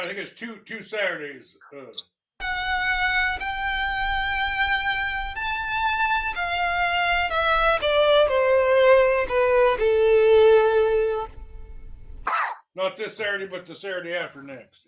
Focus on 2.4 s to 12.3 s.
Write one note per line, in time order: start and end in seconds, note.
2.40 3.38 F#5
3.39 5.35 G5
5.35 6.33 A5
6.35 7.30 F5
7.30 7.79 E5
7.81 8.27 D5
8.27 9.26 C5
9.28 9.77 B4
9.79 11.26 A4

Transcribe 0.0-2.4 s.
I think it's two two Saturdays. Uh,